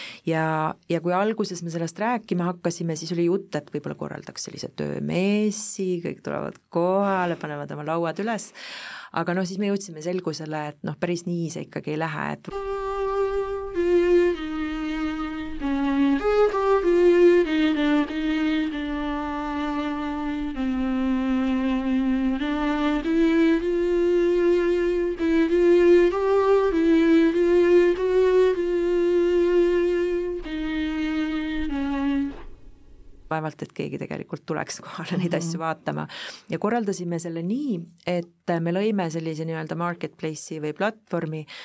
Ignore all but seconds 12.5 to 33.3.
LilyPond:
\new Staff \with { instrumentName = "viola" } { \time 4/4 \tempo 4 = 97 g'2 f'4 dis'4~ | dis'4 cis'4 gis'8 g'8 f'4 | dis'8 d'8 dis'4 d'2~ | d'4 c'2. |
d'4 e'4 f'2~ | f'8 e'8 f'4 g'4 e'4 | f'4 fis'4 f'2~ | f'4 dis'2 cis'4 | }